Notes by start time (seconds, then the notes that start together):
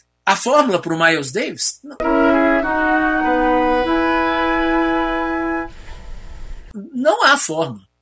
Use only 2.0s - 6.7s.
2.00 C#4 E4 A#4 E5
2.33 G#4
2.62 D#4 F#4 F#5
3.23 B3 B4
3.83 E4 G#5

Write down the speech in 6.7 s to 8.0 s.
não há fórmula,